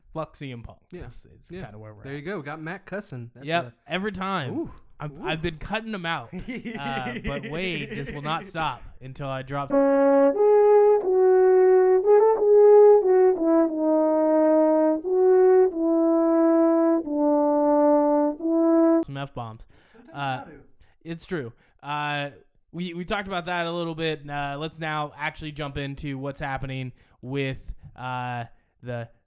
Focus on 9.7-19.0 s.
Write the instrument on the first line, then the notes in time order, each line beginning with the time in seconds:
horn
9.70 C#4
10.34 G#4
11.03 F#4
12.03 G#4
12.19 A4
12.37 G#4
13.02 F#4
13.36 E4
13.68 D#4
15.04 F#4
15.71 E4
17.04 D4
18.39 E4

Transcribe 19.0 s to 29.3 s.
some f bombs. Sometimes Uh, it's true. Uh, we we talked about that a little bit. Uh, let's now actually jump into what's happening with uh, the